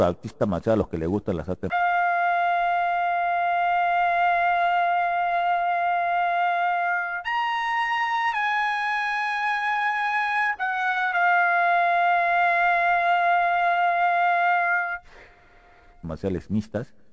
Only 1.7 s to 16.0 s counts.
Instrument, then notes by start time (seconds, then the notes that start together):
trumpet
1.70 F5
7.24 A#5
8.33 G#5
10.58 F#5
11.13 F5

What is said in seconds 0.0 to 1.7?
artista marcial, a los que le gustan las artes